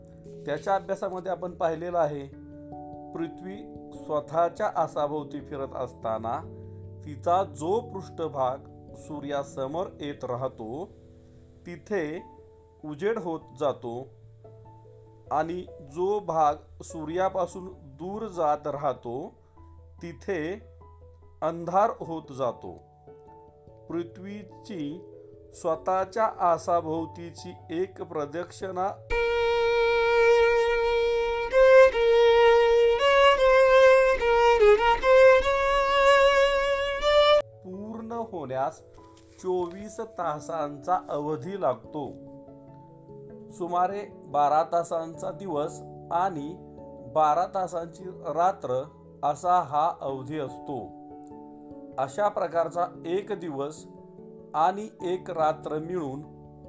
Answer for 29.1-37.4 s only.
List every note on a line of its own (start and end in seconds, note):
29.10 31.50 A#4
31.51 31.91 C5
31.92 32.98 A#4
32.98 33.37 C#5
33.37 34.17 C5
34.20 34.60 A#4
34.60 34.78 G#4
34.78 34.98 A#4
35.01 35.41 C5
35.42 37.01 C#5
37.01 37.41 D5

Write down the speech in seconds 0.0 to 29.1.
त्याच्या अभ्यासामध्ये आपण पाहिलेलं आहे पृथ्वी स्वतःच्या आसाभोवती फिरत असताना तिचा जो पृष्ठभाग सूर्यासमोर येत राहतो तिथे उजेड होत जातो आणि जो भाग सूर्यापासून दूर जात राहतो तिथे अंधार होत जातो. पृथ्वीची स्वतःच्या आसाभोवतीची एक प्रदक्षिणा